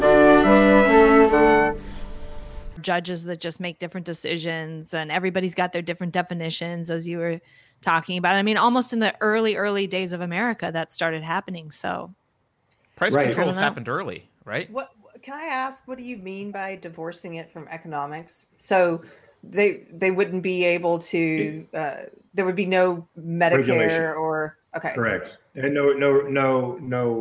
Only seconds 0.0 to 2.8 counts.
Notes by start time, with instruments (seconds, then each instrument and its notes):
0.00 bassoon D3, viola D4, flute F#4, trumpet D5
0.43 bassoon G3, flute B4, trumpet E5
0.83 bassoon A3, viola C#4
0.90 flute A4
1.29 bassoon D3, viola A3, trumpet F#5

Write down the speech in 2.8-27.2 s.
judges that just make different decisions and everybody's got their different definitions as you were talking about. I mean, almost in the early early days of America that started happening. So, Price Right. controls I don't know. happened early, right? What can I ask? What do you mean by divorcing it from economics? So they they wouldn't be able to. Uh, there would be no Medicare Regulation. or okay. correct, and no no no no